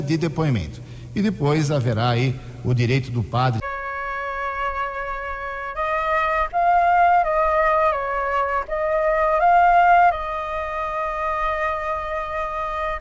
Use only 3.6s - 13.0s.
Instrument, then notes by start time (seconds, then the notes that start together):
flute
3.61 C#5
5.75 D#5
6.52 F5
7.23 D#5
7.91 C#5
8.68 D#5
9.40 F5
10.11 D#5